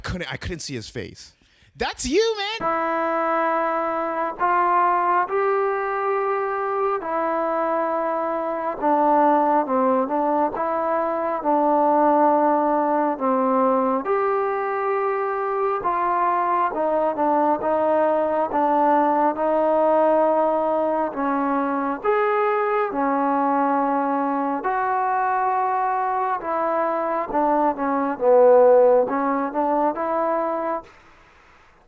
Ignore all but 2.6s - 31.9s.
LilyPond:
\new Staff \with { instrumentName = "trombone" } { \time 4/4 \tempo 4 = 68 e'2 f'4 g'4~ | g'4 e'2 d'4 | c'8 d'8 e'4 d'2 | c'4 g'2 f'4 |
dis'8 d'8 dis'4 d'4 dis'4~ | dis'4 cis'4 gis'4 cis'4~ | cis'4 fis'2 e'4 | d'8 cis'8 b4 cis'8 d'8 e'4 | }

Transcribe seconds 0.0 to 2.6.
couldn't, I couldn't see his face. That's you, man.